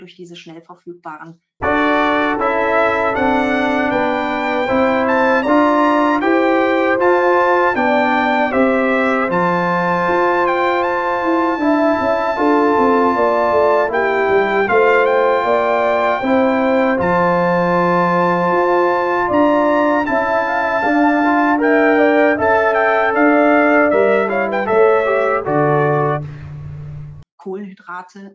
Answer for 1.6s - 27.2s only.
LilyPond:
<<
  \new Staff \with { instrumentName = "trumpet" } { \time 4/4 \tempo 4 = 78 d''4 e''4 fis''4 g''4~ | g''8 a''8 ais''4 g''4 a''4 | g''4 e''4 a''4. g''8 | a''1 |
g''4 f''8 g''2~ g''8 | a''2. ais''4 | a''2 g''4 a''8 g''8 | f''4 e''8 f''16 g''16 e''4 d''4 | }
  \new Staff \with { instrumentName = "horn" } { \time 4/4 a'2. b'4 | c''4 d''4 c''2 | d''4 c''2.~ | c''4 e''4 a'4 d''4 |
g'4 c''4 d''4 c''4~ | c''2. d''4 | e''8 f''16 e''16 f''4 e''8 d''8 e''4 | d''4. cis''16 b'16 cis''4 a'4 | }
  \new Staff \with { instrumentName = "trombone" } { \time 4/4 fis'4 e'4 d'2 | e'4 f'4 g'4 f'4 | d'4 g'4 f'2~ | f'4 e'4 f'2 |
e'4 f'2 e'4 | f'1 | e'4 d'8 f'8 ais'4 a'4~ | a'4 ais'8 e'8 a'8 g'8 fis'4 | }
  \new Staff \with { instrumentName = "tuba" } { \time 4/4 d'4 cis'4 c'4 b4 | c'4 d'4 e'4 f'4 | b4 c'4 f4 f'4~ | f'8 e'8 d'8 cis'8 d'8 c'8 ais8 a8 |
ais8 g8 a4 ais4 c'4 | f2 f'4 d'4 | cis'4 d'2 cis'4 | d'4 g4 a4 d4 | }
>>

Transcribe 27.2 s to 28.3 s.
Kohlenhydrate,